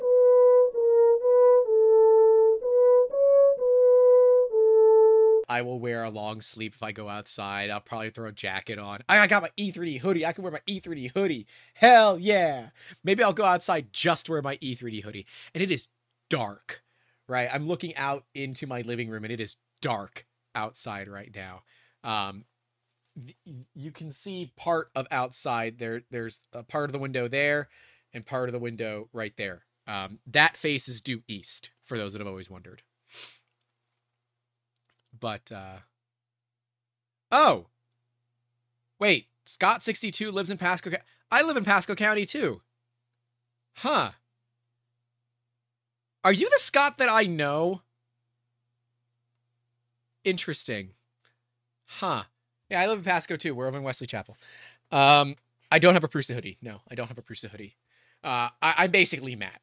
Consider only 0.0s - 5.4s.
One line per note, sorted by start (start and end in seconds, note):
0.00 0.71 B4
0.73 1.20 A#4
1.20 1.65 B4
1.65 2.59 A4
2.61 3.09 B4
3.10 3.57 C#5
3.58 4.50 B4
4.50 5.44 A4